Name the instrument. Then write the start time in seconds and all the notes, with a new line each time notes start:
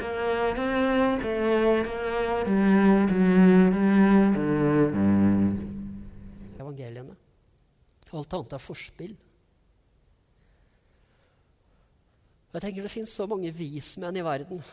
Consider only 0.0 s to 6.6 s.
cello
0.00 A#3
0.56 C4
1.22 A3
1.85 A#3
2.45 G3
3.09 F#3
3.72 G3
4.35 D3
4.93 G2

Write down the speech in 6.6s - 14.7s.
evangeliene. Alt annet er forspill. Og jeg tenker Det fins så mange vismenn i verden